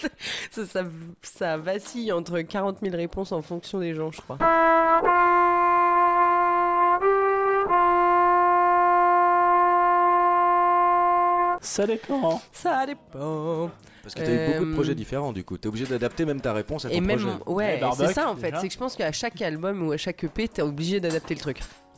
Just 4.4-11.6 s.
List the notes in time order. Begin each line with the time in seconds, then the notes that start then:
4.40 E4
5.05 F4
7.01 G4
7.68 F4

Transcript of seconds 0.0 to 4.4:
ça, ça, ça vacille entre 40 000 réponses en fonction des gens, je crois.